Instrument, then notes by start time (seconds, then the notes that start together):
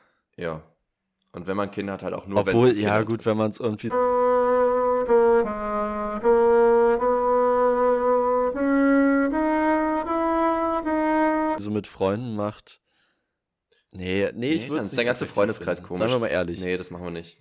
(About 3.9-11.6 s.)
bassoon
3.90 B3
5.07 A#3
5.43 G#3
6.22 A#3
6.98 B3
8.53 C#4
9.30 D#4
10.05 E4
10.84 D#4